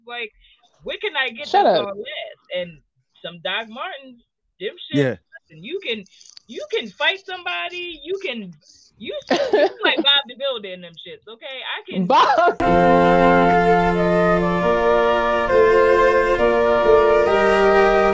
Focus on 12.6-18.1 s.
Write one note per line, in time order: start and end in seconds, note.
12.60 14.62 F3
12.60 13.49 C4
12.60 14.61 A4
12.60 13.92 F5
13.52 17.26 F4
13.95 14.39 D#5
14.40 15.47 D5
14.61 15.50 A#3
14.61 15.49 A#4
15.47 16.37 A3
15.47 16.36 C5
15.47 16.38 C5
16.37 16.81 A#3
16.37 18.13 A#4
16.37 17.24 D5
16.83 17.26 A3
17.24 18.13 G3
17.24 18.13 G4
17.24 18.12 D#5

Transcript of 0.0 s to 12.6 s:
like, where can I get Shut this up. all last? And some Doc Martens, them shit. yeah. And you can you can fight somebody. You can you, you like Bob the Builder in them shits. Okay, I can. Bob